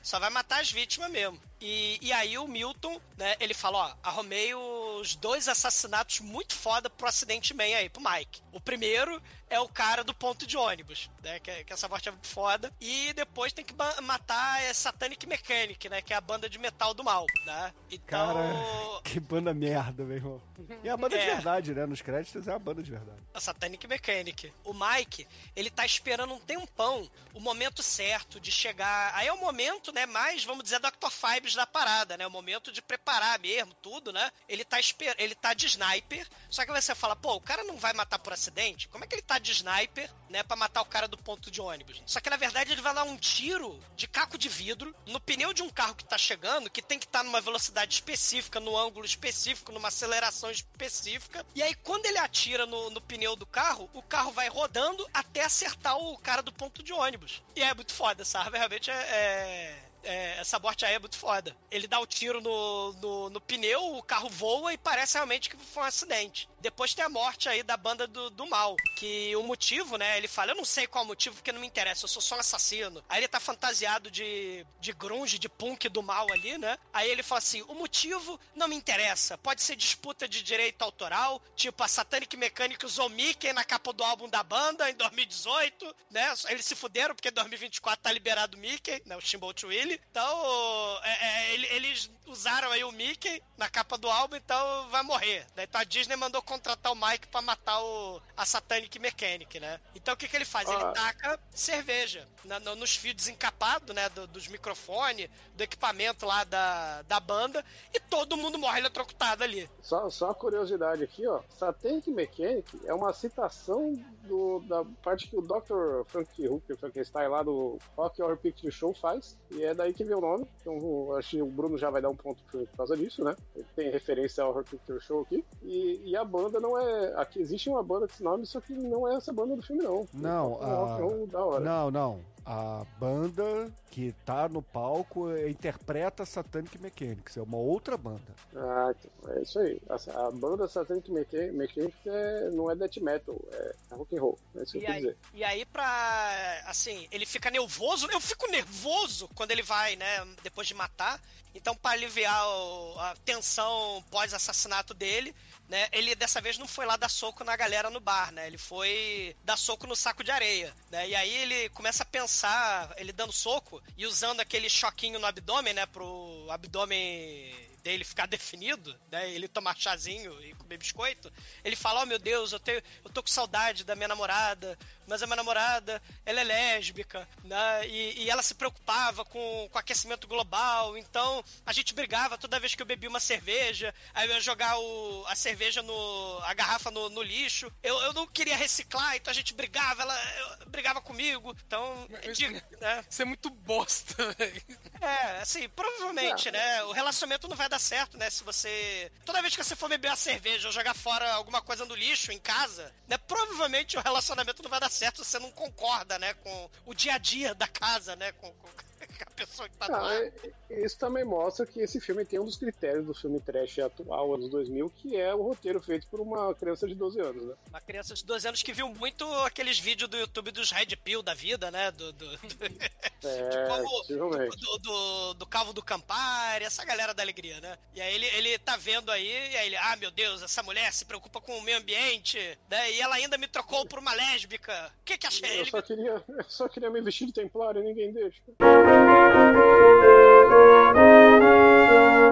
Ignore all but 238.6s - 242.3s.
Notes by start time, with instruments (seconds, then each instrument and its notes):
238.60 tuba A#3, trombone C#4, horn F4, trumpet A#4
238.85 tuba C4, trombone D#4
239.07 tuba C#4, trombone F4
239.30 tuba C4, trombone D#4
239.54 tuba C#4, trombone F4, horn A#4
239.79 tuba A#3
240.00 tuba A3, trumpet C5, horn C5
240.46 tuba A#3, horn A#4, trumpet C#5
240.93 tuba C4, trombone D#4, horn G#4, trumpet D#5
241.40 trombone C#4, tuba C#4, trumpet F5
241.87 tuba A#3, horn A#4